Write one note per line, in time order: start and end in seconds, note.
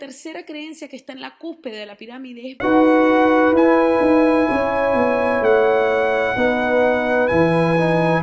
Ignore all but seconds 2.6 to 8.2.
2.60 3.51 D#4
2.60 3.56 F#4
2.60 4.48 B4
2.60 3.54 F#5
3.51 3.98 E4
3.51 6.36 E4
3.51 5.43 G#5
4.00 4.47 D#4
4.48 4.94 C#4
4.48 6.36 C#5
4.94 5.40 B3
5.40 6.34 A3
5.40 7.27 F#5
6.36 7.29 B3
6.36 7.29 D#4
6.36 8.22 B4
7.27 8.22 E3
7.27 7.76 E4
7.27 8.21 G#5
7.76 8.22 D#4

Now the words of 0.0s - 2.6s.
tercera creencia que está en la cúspide de la pirámide es